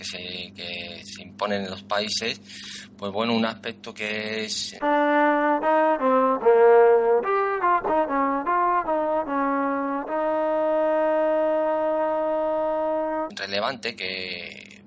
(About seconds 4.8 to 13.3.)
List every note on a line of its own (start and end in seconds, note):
4.81 5.61 D4
5.61 5.99 D#4
5.99 6.40 C4
6.42 7.23 A#3
7.23 7.61 G4
7.61 7.81 F4
7.88 8.08 D#4
8.08 8.45 C#4
8.45 8.85 F4
8.85 9.26 D#4
9.26 10.07 C#4
10.07 13.30 D#4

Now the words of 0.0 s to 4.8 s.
se, que se imponen en los países, pues bueno, un aspecto que es